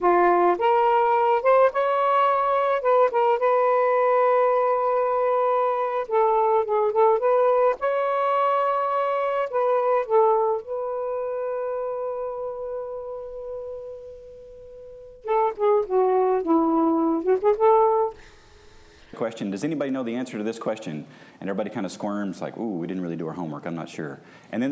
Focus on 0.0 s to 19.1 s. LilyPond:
\new Staff \with { instrumentName = "saxophone" } { \time 4/4 \tempo 4 = 106 f'4 ais'4. c''8 cis''4~ | cis''4 b'8 ais'8 b'2~ | b'2~ b'8. a'4 gis'16~ | gis'16 a'8 b'4 cis''2~ cis''16~ |
cis''8. b'4 a'4 b'4~ b'16~ | b'1~ | b'2. a'8 gis'8 | fis'4 e'4. fis'16 gis'16 a'4 | }